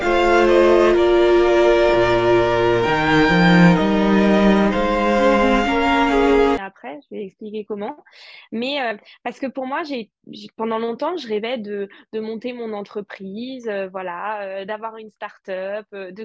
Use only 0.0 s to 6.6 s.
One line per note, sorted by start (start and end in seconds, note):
0.00 0.95 A3
0.00 2.81 F4
0.00 0.93 C5
0.00 0.47 F5
0.47 0.94 D#5
0.93 1.88 A#3
0.93 4.68 A#4
0.93 2.82 D5
1.93 2.87 A#2
2.81 3.29 D#3
2.81 5.16 D#4
2.81 3.76 G5
3.29 3.76 F3
3.76 4.73 G3
3.76 4.69 D#5
4.70 5.66 G#3
4.70 5.63 C5
4.70 6.57 F5
5.17 5.39 C#4
5.39 5.63 C4
5.64 6.57 A#3
5.64 6.57 C#4
5.64 6.11 A#4
6.11 6.57 G#4